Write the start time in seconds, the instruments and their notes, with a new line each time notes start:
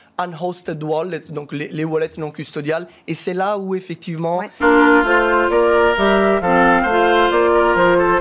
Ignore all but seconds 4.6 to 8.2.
4.60 bassoon A#3, clarinet D4, oboe F4, flute A#4
5.02 bassoon A3, clarinet F4, flute C5
5.49 bassoon A#3, oboe A#4, flute D5
5.97 bassoon G3, clarinet G4, flute E5
6.40 bassoon F3, clarinet C4, oboe A4, flute F5
6.82 bassoon A3, oboe C5
6.90 clarinet F4
7.30 bassoon A#3, flute D5
7.54 oboe A#4
7.74 bassoon F3, flute C5
7.98 oboe A4